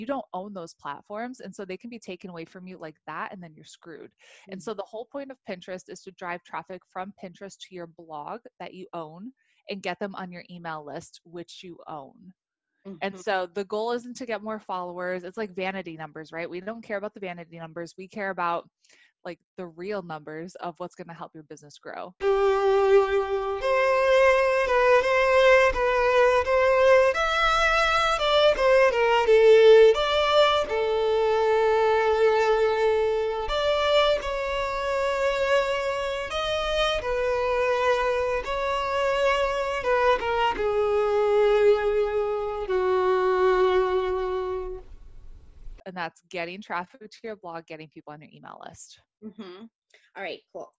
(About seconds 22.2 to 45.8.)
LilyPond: \new Staff \with { instrumentName = "violin" } { \time 4/4 \tempo 4 = 85 g'2 c''4. b'8 | c''4 b'4 c''4 e''4~ | e''8 d''8 c''8 ais'8 a'4 d''4 | a'1 |
d''4 cis''2. | dis''4 b'2 cis''4~ | cis''4 b'8 ais'8 gis'2~ | gis'4 fis'2. | }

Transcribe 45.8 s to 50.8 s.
And that's getting traffic to your blog, getting people on your email list. Mm-hmm. All right, cool.